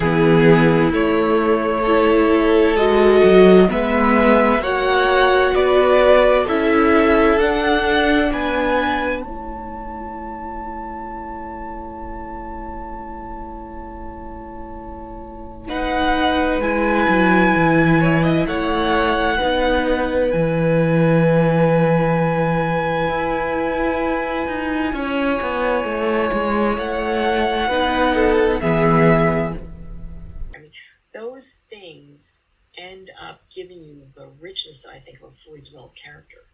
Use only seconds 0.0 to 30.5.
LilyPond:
<<
  \new Staff \with { instrumentName = "violin" } { \time 4/4 \tempo 4 = 65 gis'4 cis''2 dis''4 | e''4 fis''4 d''4 e''4 | fis''4 gis''4 a''2~ | a''1~ |
a''4 fis''4 gis''2 | fis''2 gis''2~ | gis''1~ | gis''4 fis''2 e''4 | }
  \new Staff \with { instrumentName = "violin" } { \time 4/4 e'2 a'2 | b'4 cis''4 b'4 a'4~ | a'4 b'4 cis''2~ | cis''1~ |
cis''4 b'2~ b'8 cis''16 dis''16 | cis''4 b'2.~ | b'2. cis''4~ | cis''2 b'8 a'8 gis'4 | }
  \new Staff \with { instrumentName = "viola" } { \time 4/4 b4 a4 e'4 fis'4 | b4 fis'2 e'4 | d'2 e'2~ | e'1~ |
e'4 dis'4 e'2~ | e'4 dis'4 e'2~ | e'1~ | e'2 dis'4 b4 | }
  \new Staff \with { instrumentName = "cello" } { \time 4/4 e4 a2 gis8 fis8 | gis4 ais4 b4 cis'4 | d'4 b4 a2~ | a1~ |
a2 gis8 fis8 e4 | a4 b4 e2~ | e4 e'4. dis'8 cis'8 b8 | a8 gis8 a4 b4 e4 | }
>>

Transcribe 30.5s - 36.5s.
I mean, those things end up giving you the richness, I think, of a fully developed character.